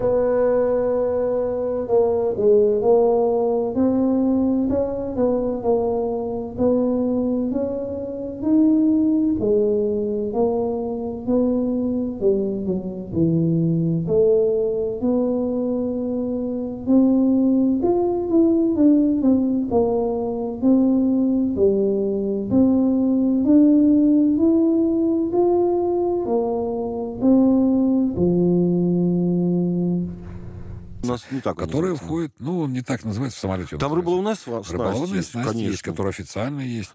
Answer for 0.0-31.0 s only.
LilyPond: \new Staff \with { instrumentName = "tuba" } { \time 4/4 \tempo 4 = 64 b2 ais8 gis8 ais4 | c'4 cis'8 b8 ais4 b4 | cis'4 dis'4 gis4 ais4 | b4 g8 fis8 e4 a4 |
b2 c'4 f'8 e'8 | d'8 c'8 ais4 c'4 g4 | c'4 d'4 e'4 f'4 | ais4 c'4 f2 | }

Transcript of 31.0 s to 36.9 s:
Ну, у нас не так Который входит, ну, он не так называется в самолете. Там рыболовная снасть Рыболовная снасть есть, которая официально есть.